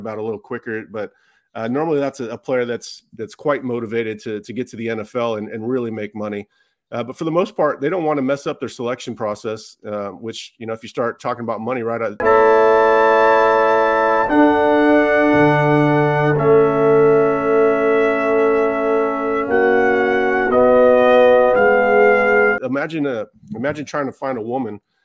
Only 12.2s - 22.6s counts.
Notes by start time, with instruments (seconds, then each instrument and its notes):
12.20 tuba A3, trombone E4, horn C#5, trumpet A5
14.28 trombone D4, tuba D4, horn A4, trumpet F#5
15.33 tuba D3
16.36 tuba A3, trombone C#4, trumpet E5
19.47 tuba A#3, horn F#4, trumpet F#5
20.49 tuba B3, trombone B3, trumpet D#5
21.55 tuba G#3, horn G#4, trumpet F5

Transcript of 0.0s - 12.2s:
about a little quicker, but uh, normally that's a, a, player that's that's quite motivated to to get to the NFL and, and really make money. Uh, but for the most part, they don't want to mess up their selection process. Uh, which you know, if you start talking about money, right?